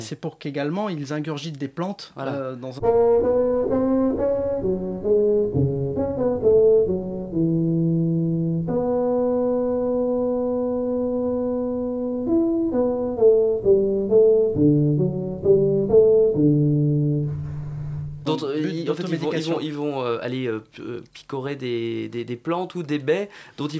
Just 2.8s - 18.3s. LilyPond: \new Staff \with { instrumentName = "tuba" } { \time 4/4 \tempo 4 = 133 ais4 b4 c'4 cis'4 | fis4 gis4 cis4 cis'8 b8 | a4 fis4 e2~ | e4 b2.~ |
b1~ | b4 e'4 b4 a4 | g4 a4 d4 fis4 | g4 a4 d2 | }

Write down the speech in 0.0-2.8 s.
c'est pour qu'également ils ingurgitent des plantes euh, dans